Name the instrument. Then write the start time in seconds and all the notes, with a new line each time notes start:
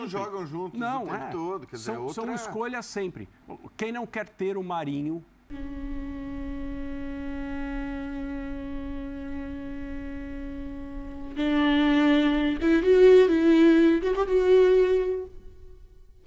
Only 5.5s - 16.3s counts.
viola
5.50 C#4
11.36 D4
12.61 E4
12.82 F#4
13.28 E4
14.02 F#4
14.15 G4
14.27 F#4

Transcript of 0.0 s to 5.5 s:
não jogam juntos não, o tempo é. todo. Quer dizer, são, outra... são escolhas sempre. Quem não quer ter o Marinho